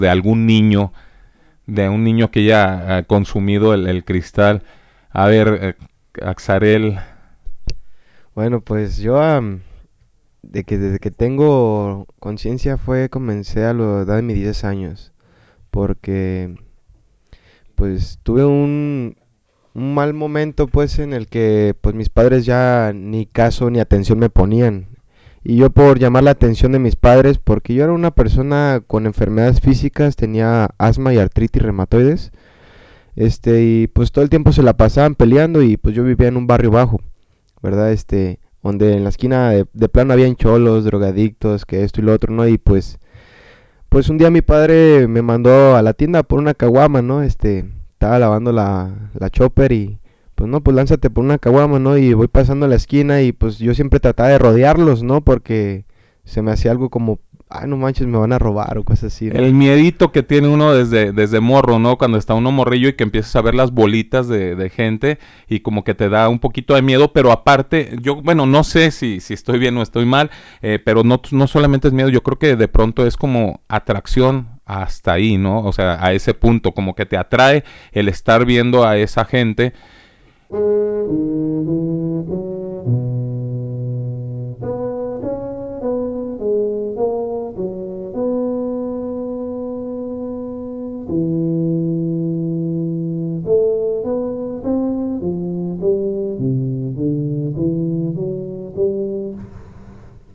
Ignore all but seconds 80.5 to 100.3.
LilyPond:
\new Staff \with { instrumentName = "tuba" } { \time 4/4 \tempo 4 = 102 gis4 dis4 e4 fis4 | b,2. b4 | cis'4 b4 gis4 ais4 | fis4 b2.~ |
b2 e2~ | e2 a4 b4 | c'4 f4 g4 c4 | d4 e4 fis4 g4 | }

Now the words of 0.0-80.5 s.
de algún niño, de un niño que haya eh, consumido el, el cristal. A ver, eh, Axarel. Bueno, pues yo de que desde que tengo conciencia fue comencé a la edad de mis 10 años porque pues tuve un, un mal momento pues en el que pues mis padres ya ni caso ni atención me ponían y yo por llamar la atención de mis padres porque yo era una persona con enfermedades físicas tenía asma y artritis reumatoides este y pues todo el tiempo se la pasaban peleando y pues yo vivía en un barrio bajo ¿verdad? Este, donde en la esquina de, de plano habían cholos, drogadictos, que esto y lo otro, ¿no? Y pues, pues un día mi padre me mandó a la tienda por una caguama, ¿no? Este, estaba lavando la, la chopper y pues no, pues lánzate por una caguama, ¿no? Y voy pasando a la esquina y pues yo siempre trataba de rodearlos, ¿no? Porque se me hacía algo como, ay, no manches, me van a robar o cosas así. El miedito que tiene uno desde, desde morro, ¿no? Cuando está uno morrillo y que empiezas a ver las bolitas de, de gente y como que te da un poquito de miedo, pero aparte, yo, bueno, no sé si, si estoy bien o estoy mal, eh, pero no, no solamente es miedo, yo creo que de pronto es como atracción hasta ahí, ¿no? O sea, a ese punto, como que te atrae el estar viendo a esa gente